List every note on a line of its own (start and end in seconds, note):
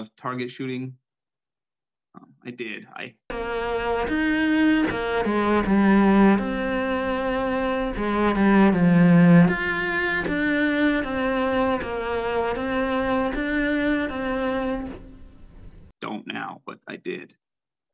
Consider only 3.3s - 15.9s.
3.30 4.07 A#3
4.07 4.84 D#4
4.90 5.24 A#3
5.24 5.63 G#3
5.66 6.38 G3
6.38 7.92 C4
7.96 8.35 G#3
8.35 8.73 G3
8.73 9.47 F3
9.47 10.24 F4
10.27 11.03 D4
11.03 11.80 C4
11.81 12.55 A#3
12.55 13.32 C4
13.34 14.09 D4
14.09 14.86 C4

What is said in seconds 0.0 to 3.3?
of target shooting. Um, I did. I